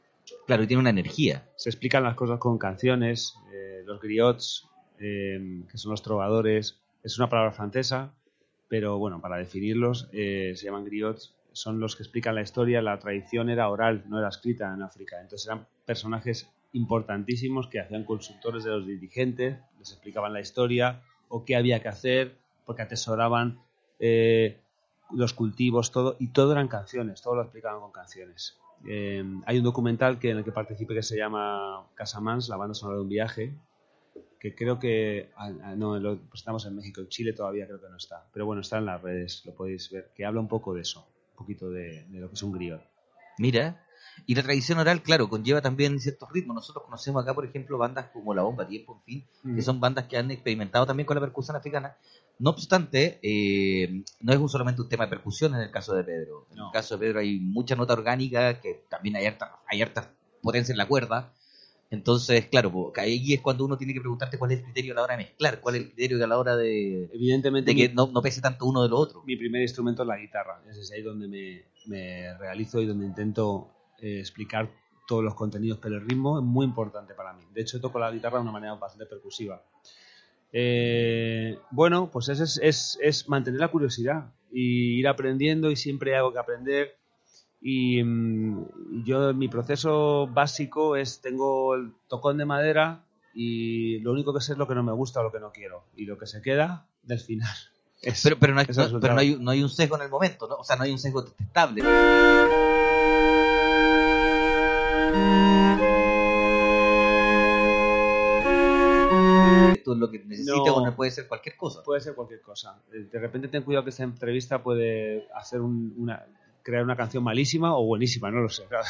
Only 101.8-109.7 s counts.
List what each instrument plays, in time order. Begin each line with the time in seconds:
101.80 cello D4, viola F4, saxophone A#4, oboe F5
102.49 cello D#4, viola D#4, oboe G5
105.13 cello G3, oboe A#5
105.77 cello G#3, saxophone C5, oboe G#5
108.42 cello C#4, viola F4, saxophone C#5
109.07 cello F#3, viola F#4, oboe A#5
109.42 viola F4